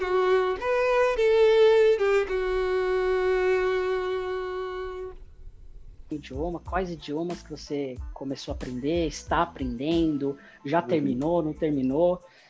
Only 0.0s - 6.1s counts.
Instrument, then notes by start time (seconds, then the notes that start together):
violin
0.00 F#4
0.60 B4
1.16 A4
1.98 G4
2.28 F#4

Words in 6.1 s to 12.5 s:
idioma, quais idiomas que você começou a aprender, está aprendendo, já uhum. terminou, não terminou.